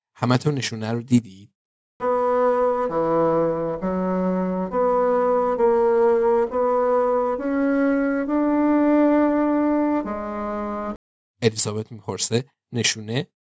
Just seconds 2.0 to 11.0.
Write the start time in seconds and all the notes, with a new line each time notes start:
2.00 B3
2.88 E3
3.80 F#3
4.70 B3
5.57 A#3
6.50 B3
7.37 C#4
8.26 D4
10.04 G#3